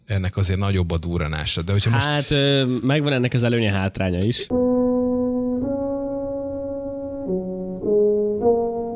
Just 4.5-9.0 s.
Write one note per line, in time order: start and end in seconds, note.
4.50 5.61 B3
5.61 7.26 C#4
7.26 7.82 F#3
7.84 8.39 G#3
8.40 8.95 A#3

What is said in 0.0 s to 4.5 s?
Ennek azért nagyobb a duranása. De hogyha most Hát megvan ennek az előnye hátránya is.